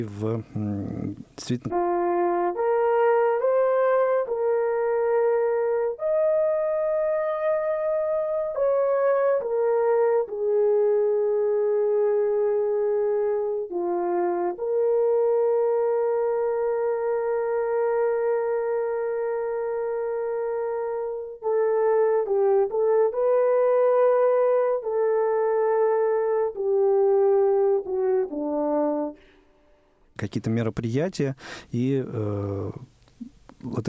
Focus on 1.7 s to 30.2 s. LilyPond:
\new Staff \with { instrumentName = "horn" } { \time 4/4 \tempo 4 = 70 f'4 ais'4 c''4 ais'4~ | ais'4 dis''2. | cis''4 ais'4 gis'2~ | gis'2 f'4 ais'4~ |
ais'1~ | ais'2. a'4 | g'8 a'8 b'2 a'4~ | a'4 g'4. fis'8 d'4 | }